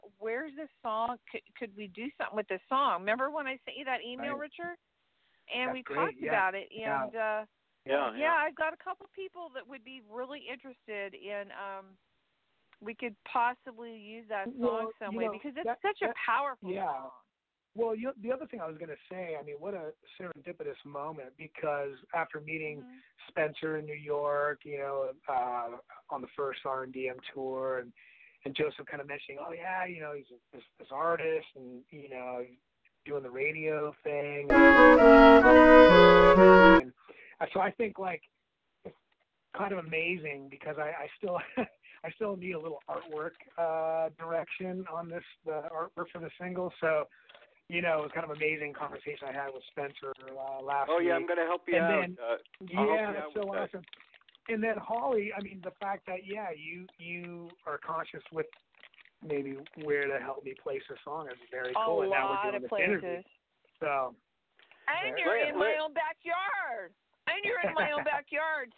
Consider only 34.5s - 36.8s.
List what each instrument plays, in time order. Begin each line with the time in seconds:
34.50 bassoon C#4, clarinet E4, oboe G#4, flute C#5
34.73 bassoon B3, clarinet D#4
34.96 bassoon A#3, clarinet C#4, oboe A#4, flute E5
35.40 bassoon B3, clarinet D#4, oboe F#4, flute D#5
35.55 oboe B4
35.88 bassoon F3, clarinet G#4, flute C#5
36.34 bassoon F#3, clarinet F#4, oboe A#4
36.59 clarinet E4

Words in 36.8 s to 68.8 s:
and uh, so I think like it's kind of amazing because I, I still I still need a little artwork uh, direction on this the artwork for the single, so. You know, it was kind of amazing conversation I had with Spencer uh, last Oh week. yeah, I'm going to help you And out. then- uh, Yeah, help you that's out so with that. awesome. And then Holly, I mean, the fact that yeah, you you are conscious with maybe where to help me place a song is very cool. a and now we're lot doing of this places. interview, so And Let- you're in my own backyard. And you're in my own backyard.